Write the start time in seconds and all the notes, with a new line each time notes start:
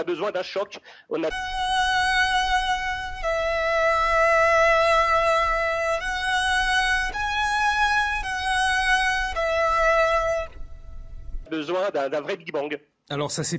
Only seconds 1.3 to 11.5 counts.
1.30 F#5
3.22 E5
6.00 F#5
7.13 G#5
8.22 F#5
9.35 E5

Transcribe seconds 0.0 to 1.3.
besoin d'un choc, on a